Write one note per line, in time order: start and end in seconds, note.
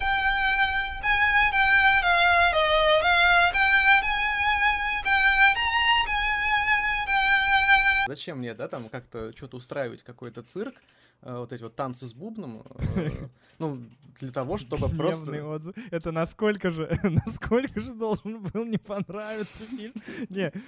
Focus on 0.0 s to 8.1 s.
0.00 1.00 G5
1.02 1.52 G#5
1.52 2.02 G5
2.02 2.52 F5
2.52 3.01 D#5
3.01 3.52 F5
3.53 4.02 G5
4.02 5.02 G#5
5.04 5.55 G5
5.55 6.05 A#5
6.06 7.06 G#5
7.06 8.06 G5